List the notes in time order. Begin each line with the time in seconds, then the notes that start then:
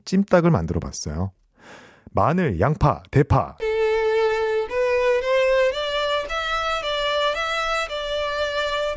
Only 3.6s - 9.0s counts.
3.60 A4
4.69 B4
5.21 C5
5.71 D5
6.29 E5
6.82 D5
7.34 E5
7.88 D5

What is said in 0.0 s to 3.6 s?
찜닭을 만들어 봤어요. 마늘, 양파, 대파